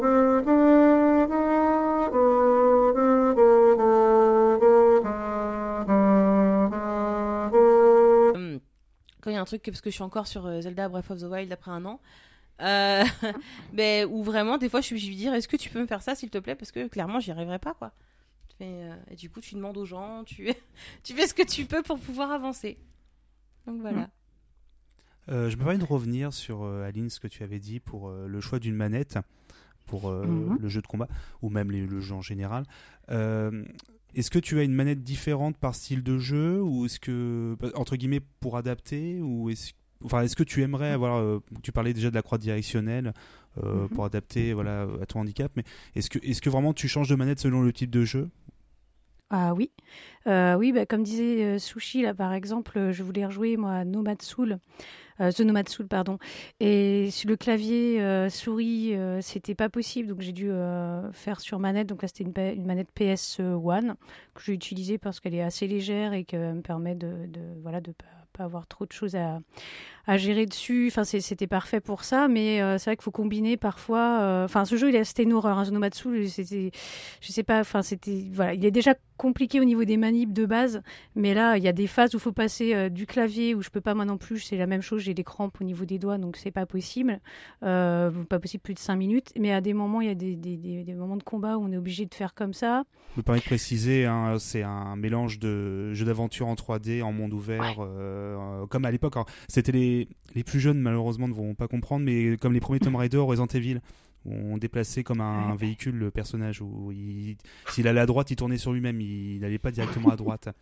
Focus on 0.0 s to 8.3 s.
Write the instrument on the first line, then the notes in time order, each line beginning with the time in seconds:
bassoon
0.00 C4
0.45 D4
1.28 D#4
2.11 B3
2.93 C4
3.35 A#3
3.76 A3
4.59 A#3
5.02 G#3
5.86 G3
6.69 G#3
7.51 A#3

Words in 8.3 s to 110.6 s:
quand il y a un truc, parce que je suis encore sur euh, Zelda Breath of the Wild après un an, euh, mais où vraiment, des fois, je, lui dire est-ce que tu peux me faire ça, s'il te plaît? Parce que clairement, j'y arriverai pas, quoi. Euh, et, du coup, tu demandes aux gens, tu, tu fais ce que tu peux pour pouvoir avancer. Donc voilà. Euh, je me permets de revenir sur Aline, ce que tu avais dit pour le choix d'une manette pour mhm. le jeu de combat, ou même le jeu en général. Est-ce que tu as une manette différente par style de jeu ou est-ce que entre guillemets pour adapter ou est-ce Enfin, est-ce que tu aimerais avoir euh, Tu parlais déjà de la croix directionnelle euh, Mhm. pour adapter voilà à ton handicap, mais est-ce que est-ce que vraiment tu changes de manette selon le type de jeu? Ah oui, Euh, oui, bah, comme disait Sushi là par exemple, je voulais rejouer moi Nomad Soul, The Nomad Soul pardon, et sur le clavier euh, souris euh, c'était pas possible donc j'ai dû euh, faire sur manette. Donc là c'était une, manette PS One que j'ai utilisée parce qu'elle est assez légère et qu'elle me permet de, de voilà de pas avoir trop de choses à, à gérer dessus. Enfin, c'était parfait pour ça, mais euh, c'est vrai qu'il faut combiner parfois. euh, Enfin, ce jeu, il est- c'était une horreur. Hein, Soul, c'était, je sais pas. Enfin, c'était voilà, il est déjà compliqué au niveau des manips de base, mais là, il y a des phases où il faut passer euh, du clavier où je peux pas moi non plus. C'est la même chose. J'ai des crampes au niveau des doigts, donc c'est pas possible. Euh, pas possible plus de 5 minutes. Mais à des moments, il y a des, des, des, des moments de combat où on est obligé de faire comme ça. Je me permets de préciser, hein, c'est un mélange de jeux d'aventure en 3D, en monde ouvert, euh, comme à l'époque. Alors, C'était les, les plus jeunes, malheureusement, ne vont pas comprendre, mais comme les premiers Tomb Raider ou Resident Evil, où on déplaçait comme un, véhicule le personnage, où il- s'il allait à droite, il tournait sur lui-même, il n'allait pas directement à droite.